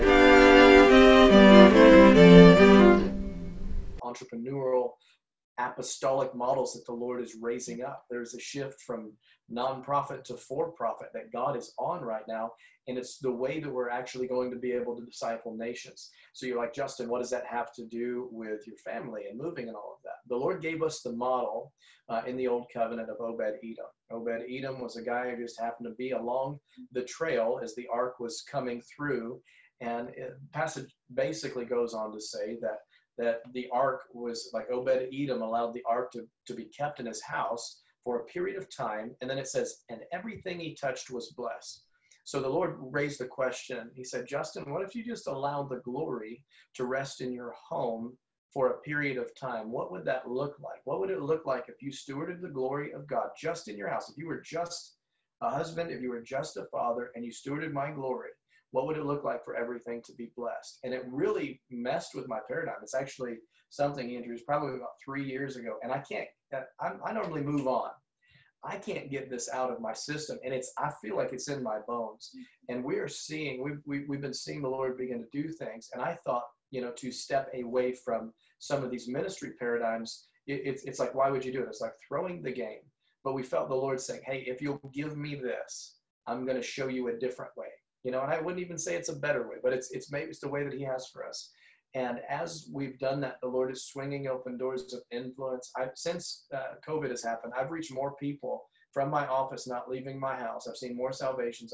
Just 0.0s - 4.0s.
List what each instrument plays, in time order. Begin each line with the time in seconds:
0.00 cello B3, viola D4, violin G4
0.08 violin F5
0.88 viola C4, cello C4, violin D#5
1.30 cello G3, viola B3, violin D5
1.49 violin F4
1.70 cello A3, viola C4, violin E4 C5
1.94 cello G3
2.14 cello F3, violin A4 D5
2.56 cello G3, viola B3, violin G4
2.78 violin F4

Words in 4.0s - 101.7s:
entrepreneurial apostolic models that the Lord is raising up. There's a shift from nonprofit to for profit that God is on right now. And it's the way that we're actually going to be able to disciple nations. So you're like, Justin, what does that have to do with your family and moving and all of that? The Lord gave us the model uh, in the old covenant of Obed Edom. Obed Edom was a guy who just happened to be along the trail as the ark was coming through. And the passage basically goes on to say that that the ark was like Obed Edom allowed the ark to, to be kept in his house for a period of time. And then it says, and everything he touched was blessed. So the Lord raised the question. He said, Justin, what if you just allowed the glory to rest in your home for a period of time? What would that look like? What would it look like if you stewarded the glory of God just in your house? If you were just a husband, if you were just a father, and you stewarded my glory, what would it look like for everything to be blessed? And it really messed with my paradigm. It's actually something introduced probably about three years ago. And I can't, I, I normally move on. I can't get this out of my system. And it's, I feel like it's in my bones. Mm-hmm. And we are seeing, we've, we, we've been seeing the Lord begin to do things. And I thought, you know, to step away from some of these ministry paradigms, it, it's, it's like, why would you do it? It's like throwing the game. But we felt the Lord saying, hey, if you'll give me this, I'm going to show you a different way. You know, and I wouldn't even say it's a better way, but it's it's maybe it's the way that He has for us. And as we've done that, the Lord is swinging open doors of influence. I've, since uh, COVID has happened, I've reached more people from my office, not leaving my house. I've seen more salvations.